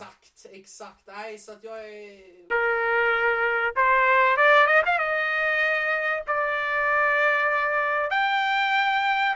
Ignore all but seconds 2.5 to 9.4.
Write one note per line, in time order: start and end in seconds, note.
2.50 3.74 A#4
3.76 4.36 C5
4.36 4.66 D5
4.66 4.82 D#5
4.85 4.98 F5
4.98 6.23 D#5
6.27 8.10 D5
8.10 9.35 G5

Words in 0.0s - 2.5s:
Exakt, exakt. Nej, så att jag är...